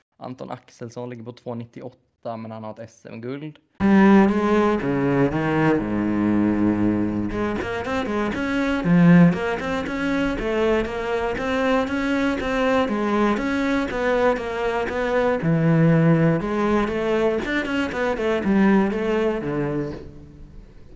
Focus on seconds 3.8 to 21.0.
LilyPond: \new Staff \with { instrumentName = "cello" } { \time 4/4 \tempo 4 = 119 g4 gis4 cis4 dis4 | gis,2. gis8 ais8 | c'8 gis8 cis'4 f4 ais8 c'8 | cis'4 a4 ais4 c'4 |
cis'4 c'4 gis4 cis'4 | b4 ais4 b4 e4~ | e4 gis4 a4 d'8 cis'8 | b8 a8 g4 a4 d4 | }